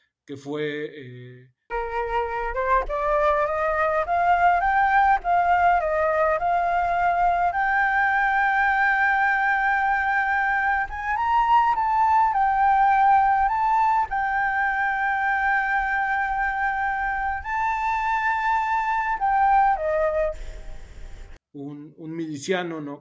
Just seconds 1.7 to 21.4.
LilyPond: \new Staff \with { instrumentName = "flute" } { \time 4/4 \tempo 4 = 103 ais'4. c''8 d''4 dis''4 | f''4 g''4 f''4 dis''4 | f''2 g''2~ | g''2.~ g''8. gis''16~ |
gis''16 ais''4 a''4 g''4.~ g''16~ | g''16 a''4 g''2~ g''8.~ | g''2. a''4~ | a''2 g''4 dis''4 | }